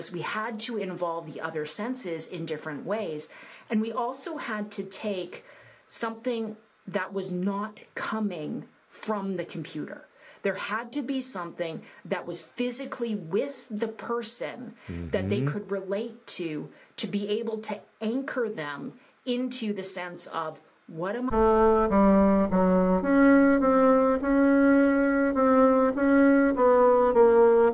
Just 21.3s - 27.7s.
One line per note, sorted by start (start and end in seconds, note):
21.31 21.89 A3
21.89 22.48 G3
22.50 23.02 F#3
23.02 23.60 C#4
23.60 24.18 C4
24.21 25.34 C#4
25.34 25.92 C4
25.95 26.53 C#4
26.56 27.13 B3
27.13 27.72 A#3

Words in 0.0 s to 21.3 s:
us. We had to involve the other senses in different ways. And we also had to take something that was not coming from the computer. There had to be something that was physically with the person mm-hmm. that they mm-hmm. could relate to to be able to anchor them into the sense of what am